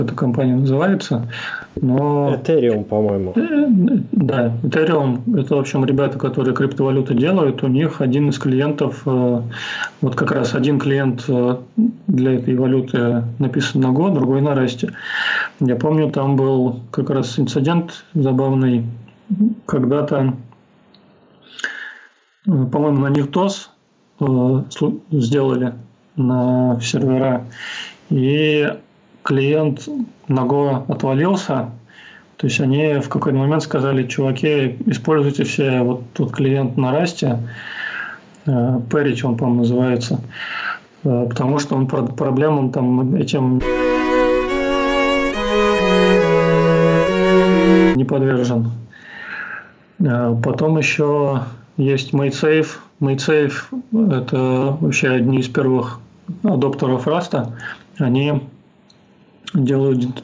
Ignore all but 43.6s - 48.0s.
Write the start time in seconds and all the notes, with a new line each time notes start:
43.60 B3 D#4 F#4 B4
44.47 A#3 C#4 C#5
45.32 G#3 G#4 B4 D#5
45.79 F#3
46.20 E3 C#5
47.06 F#3 F#4 A#4
47.52 E4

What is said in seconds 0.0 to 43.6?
эта компания называется, но... Ethereum, по-моему. Э, да, Ethereum– это, в общем, ребята, которые криптовалюты делают. У них один из клиентов, э, вот как раз один клиент э, для этой валюты написан на Go, другой на Rust. Я помню, там был как раз инцидент забавный. Когда-то, по-моему, на них ТОС сделали на сервера. И клиент Наго отвалился, то есть они в какой-то момент сказали, чуваки, используйте все, вот тут клиент на расте, Перич он, по-моему, называется, э, потому что он проблемам там этим